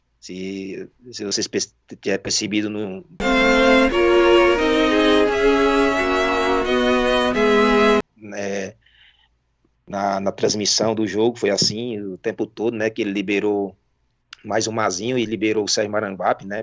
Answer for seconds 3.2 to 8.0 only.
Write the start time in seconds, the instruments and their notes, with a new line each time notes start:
3.20 cello A3, viola C4, violin C5 F5
3.90 cello A#3, viola F4, violin A#4 C#5
4.56 cello C4, viola D#4, violin D#5
4.89 violin G#4
5.25 viola C#4, cello C#4, violin E5
5.97 cello A#3, violin F#4
6.64 cello B3, viola B3, violin D#5
7.34 cello G#3, violin G#4 E5